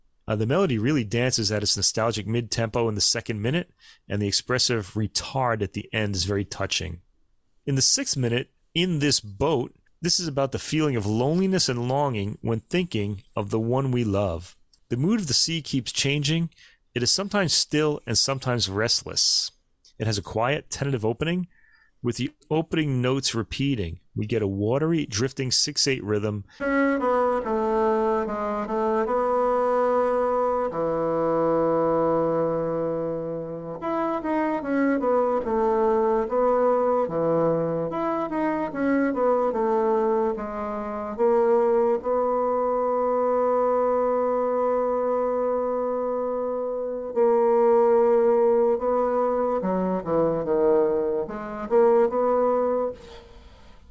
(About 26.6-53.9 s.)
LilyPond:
\new Staff \with { instrumentName = "bassoon" } { \time 4/4 \tempo 4 = 73 cis'8 b8 a4 gis8 a8 b4~ | b4 e2.~ | e8. e'8 dis'8 cis'8 b8 a4 b16~ | b8. e4 e'8 dis'8 cis'8 b8 a16~ |
a8. gis4 ais4 b4~ b16~ | b1~ | b4 ais2 b4 | fis8 e8 dis4 gis8 ais8 b4 | }